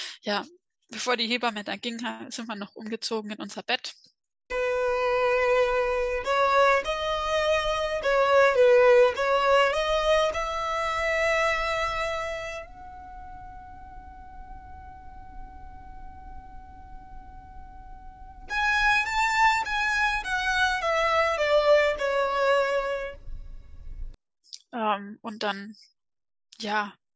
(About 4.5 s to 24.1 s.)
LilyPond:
\new Staff \with { instrumentName = "violin" } { \time 4/4 \tempo 4 = 103 b'2. cis''4 | dis''2 cis''4 b'4 | cis''4 dis''4 e''2~ | e''2 fis''2~ |
fis''1~ | fis''1 | gis''4 a''4 gis''4 fis''4 | e''4 d''4 cis''2 | }